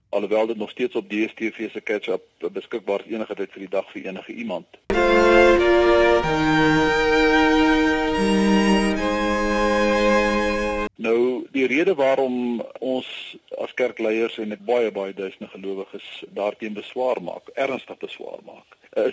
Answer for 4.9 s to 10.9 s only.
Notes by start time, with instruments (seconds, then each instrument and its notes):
4.90 cello A3, viola F4, violin C5 F5
5.58 cello A#3, violin A#4 D5
6.22 cello D#3, viola D#4, violin G5
6.86 cello D#4
8.13 cello G3, violin A#5
8.96 cello G#3, violin C5 G#5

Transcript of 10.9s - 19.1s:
Nou die rede waarom ons as kerkleiers en met baie baie duisende gelowiges daarteen beswaar maak, ernstig beswaar maak, Uh,